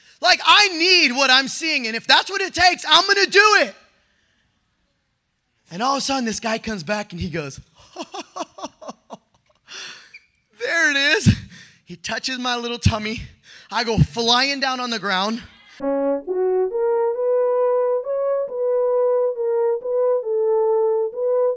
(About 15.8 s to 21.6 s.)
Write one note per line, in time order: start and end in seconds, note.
15.80 16.24 C#4
16.27 16.71 F#4
16.71 17.14 A#4
17.14 18.03 B4
18.03 18.48 C#5
18.48 19.35 B4
19.35 19.80 A#4
19.81 20.22 B4
20.22 21.11 A4
21.13 21.56 B4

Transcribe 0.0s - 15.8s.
Like, I need what I'm seeing, and if that's what it takes, I'm going to do it. And all of a sudden, this guy comes back and he goes, There it is. He touches my little tummy. I go flying down on the ground.